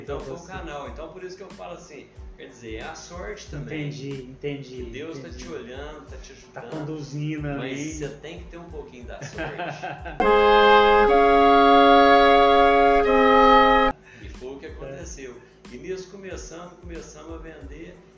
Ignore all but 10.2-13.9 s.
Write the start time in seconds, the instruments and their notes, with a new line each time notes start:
10.20 bassoon G#3, clarinet G#4, oboe C5, flute G#5
11.07 bassoon C#4, oboe C#5, flute F5
13.04 bassoon C4, oboe D#5, flute G#5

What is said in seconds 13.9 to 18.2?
e foi o que aconteceu. E nisso começamos, começamos a vender.